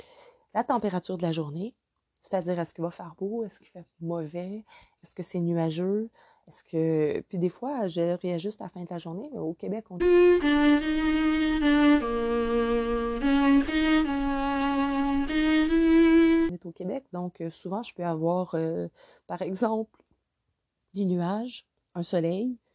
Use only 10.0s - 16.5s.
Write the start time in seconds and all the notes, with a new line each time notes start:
10.00 F4
10.41 D4
10.81 D#4
11.61 D4
12.00 A#3
13.21 C#4
13.68 D#4
14.04 C#4
15.28 D#4
15.68 E4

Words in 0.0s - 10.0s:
la température de la journée, c'est-à-dire est-ce qu'il va faire beau, est-ce qu'il fait mauvais, est-ce que c'est nuageux, est-ce que. Puis des fois, je réajuste à la fin de la journée, mais au Québec, on